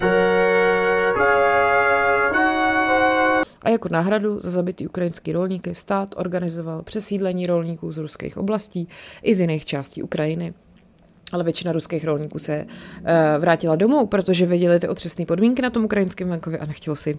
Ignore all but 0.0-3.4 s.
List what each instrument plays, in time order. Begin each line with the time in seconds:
0.00 tuba F#3, trombone A#4, horn C#5, trumpet F#5
1.14 tuba C#4, trombone G#4, trumpet F5
2.31 tuba D#4, trombone F#4, trumpet F#5
2.87 horn C5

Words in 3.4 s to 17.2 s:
A jako náhradu za zabitý ukrajinský rolníky stát organizoval přesídlení rolníků z ruských oblastí i z jiných částí Ukrajiny ale většina ruských rolníků se uh, vrátila domů, protože věděli ty otřesné podmínky na tom ukrajinském venkově a nechtělo se jim